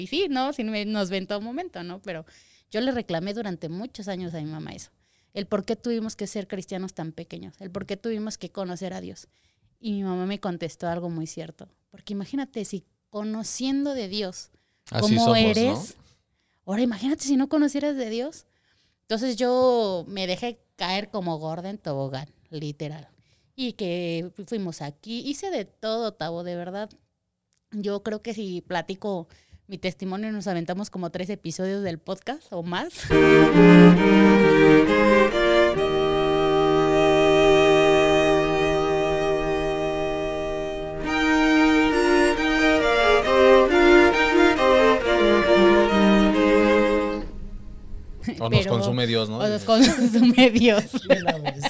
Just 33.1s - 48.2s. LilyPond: <<
  \new Staff \with { instrumentName = "violin" } { \time 4/4 \tempo 4 = 136 g'4 gis'4 ais'2 | c''4 d''4 dis''2~ | dis''1~ | dis''1~ |
dis''2 g''2 | ais''4 g''4 f''4 dis''4 | f''4 g''8 f''8 dis''4 d''4~ | d''4 dis''4 c''2 | }
  \new Staff \with { instrumentName = "violin" } { \time 4/4 dis'4 d'4 dis'4 g'4 | gis'8 g'8 f'4 g'2~ | g'1~ | g'1~ |
g'2 ais'2~ | ais'4. dis''8 d''4 c''4 | ais'2 c''4 f'4 | ais'2 gis'2 | }
  \new Staff \with { instrumentName = "viola" } { \time 4/4 ais4 gis4 g8 ais8 dis'4~ | dis'4 ais2.~ | ais1~ | ais1~ |
ais2 dis'2 | f'4 dis'8 ais'4 gis'8 g'4 | f'4 dis'8 f'8 g'8 a'8 ais'4 | f'4 dis'2. | }
  \new Staff \with { instrumentName = "cello" } { \time 4/4 dis4 f4 g4 dis4 | gis4 ais4 dis2~ | dis1~ | dis1~ |
dis2 dis'2 | d'4 dis'4 ais4 c'4 | d'4 dis'4 c'4 ais8 gis8 | ais16 g16 gis8 g4 gis2 | }
>>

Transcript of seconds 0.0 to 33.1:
Y sí, ¿no? Sí me- nos ve en todo momento, ¿no? Pero yo le reclamé durante muchos años a mi mamá eso. El por qué tuvimos que ser cristianos tan pequeños, el por qué tuvimos que conocer a Dios. Y mi mamá me contestó algo muy cierto. Porque imagínate si conociendo de Dios, Así cómo somos, eres. ¿no? Ahora imagínate si no conocieras de Dios. Entonces yo me dejé caer como gorda en tobogán, literal. Y que fuimos aquí, hice de todo, Tavo, de verdad. Yo creo que si platico mi testimonio nos aventamos como tres episodios del podcast o más.